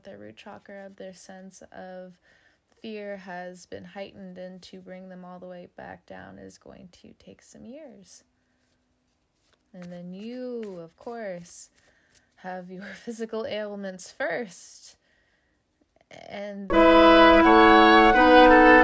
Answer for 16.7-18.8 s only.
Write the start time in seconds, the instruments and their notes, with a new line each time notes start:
16.70 bassoon G#3, clarinet E4, oboe B4, flute E5
17.42 bassoon A3, oboe C#5, flute F#5
18.13 bassoon B3, clarinet D#4, oboe B4
18.49 oboe A4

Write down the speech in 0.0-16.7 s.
their root chakra their sense of fear has been heightened and to bring them all the way back down is going to take some years. And then you of course have your physical ailments first and